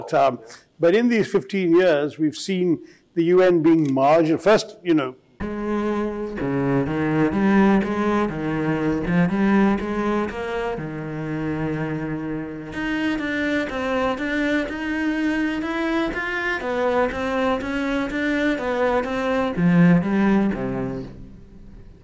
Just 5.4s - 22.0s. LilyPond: \new Staff \with { instrumentName = "cello" } { \time 4/4 \tempo 4 = 123 gis2 cis4 dis4 | g4 gis4 dis4. f8 | g4 gis4 ais4 dis4~ | dis2. dis'4 |
d'4 c'4 d'4 dis'4~ | dis'4 e'4 f'4 b4 | c'4 cis'4 d'4 b4 | c'4 f4 g4 c4 | }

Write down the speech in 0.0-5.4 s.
but, um, but in these 15 years, we've seen the UN being marginal, first, you know,